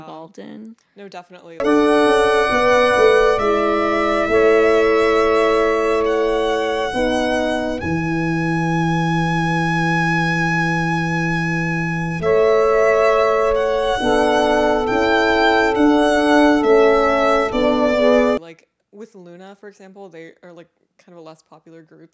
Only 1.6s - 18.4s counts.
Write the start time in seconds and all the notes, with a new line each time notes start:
1.60 D4 A4 D5 F#5
2.05 C#4
2.50 B3 B4
2.97 A3
3.38 G#3 E4 E5
4.28 A3 C#5
6.05 F#5
6.90 B3 D#4 B4
7.80 E3 E4 G#5
12.19 A3 C#5 E5
13.54 F#5
13.98 B3 D4 A4
14.86 C#4 E4 G5
15.74 D4 F#5
16.61 A3 C#4 E5
17.51 B3 D4 D5
17.93 B3 G#4